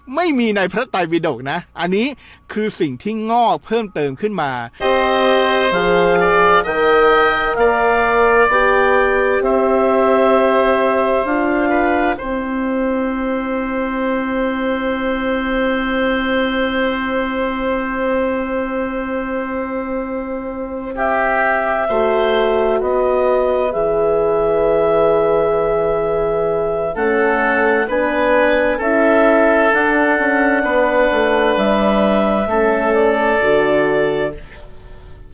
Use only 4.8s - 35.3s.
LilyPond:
<<
  \new Staff \with { instrumentName = "clarinet" } { \time 4/4 \tempo 4 = 65 dis''4 f''4 g''4 f''4 | g''4 e''2 f''4 | g''1~ | g''1~ |
g''4. e''2 dis''8~ | dis''8 e''2.~ e''8 | fis''4 gis''4 e''4 fis''4~ | fis''4 e''4. d''4. | }
  \new Staff \with { instrumentName = "oboe" } { \time 4/4 c''4. d''8 dis''4 d''4~ | d''4 c''2~ c''8 b'8 | c''1~ | c''1~ |
c''4. g'4 c''4 b'8~ | b'1 | a'4 b'4 a'2 | b'2 a'2 | }
  \new Staff \with { instrumentName = "horn" } { \time 4/4 g'4 gis'4 ais'2 | g'2. f'4 | e'1~ | e'1~ |
e'2~ e'8 fis'4.~ | fis'8 gis'2.~ gis'8 | cis'4 d'4 e'4 d'4~ | d'2 cis'4 fis'4 | }
  \new Staff \with { instrumentName = "bassoon" } { \time 4/4 c'4 f4 dis4 ais4 | b4 c'2 d'4 | c'1~ | c'1~ |
c'2~ c'8 a4 b8~ | b8 e2.~ e8 | a4 b4 cis'4 d'8 cis'8 | b8 a8 g4 a4 d4 | }
>>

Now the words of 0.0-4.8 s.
ไม่มีในพระไตรปิฎกนะ อันนี้คือสิ่งที่งอกเพิ่มเติมขึ้นมา